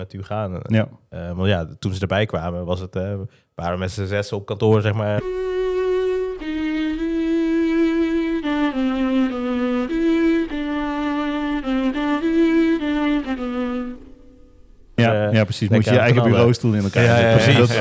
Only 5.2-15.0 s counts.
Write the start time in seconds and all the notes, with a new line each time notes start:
5.20 F#4
6.40 D#4
6.97 E4
8.43 D4
8.72 C4
9.30 B3
9.89 E4
10.50 D4
11.62 C4
11.94 D4
12.21 E4
12.79 D4
13.24 C4
13.37 B3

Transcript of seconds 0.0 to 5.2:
naartoe gaan. Ja, Eh, want ja, toen ze erbij kwamen, was het, waren we met z'n zes op kantoor, zeg maar.